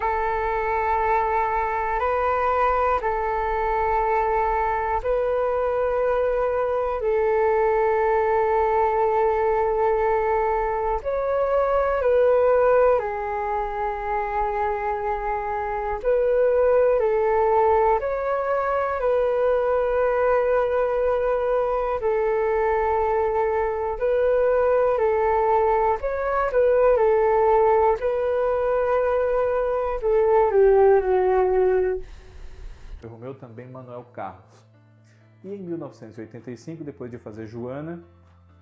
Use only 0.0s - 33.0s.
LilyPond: \new Staff \with { instrumentName = "flute" } { \time 4/4 \tempo 4 = 60 a'2 b'4 a'4~ | a'4 b'2 a'4~ | a'2. cis''4 | b'4 gis'2. |
b'4 a'4 cis''4 b'4~ | b'2 a'2 | b'4 a'4 cis''8 b'8 a'4 | b'2 a'8 g'8 fis'4 | }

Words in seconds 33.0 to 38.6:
erro meu também Manuel Carlos. E em 1985, depois de fazer Joana,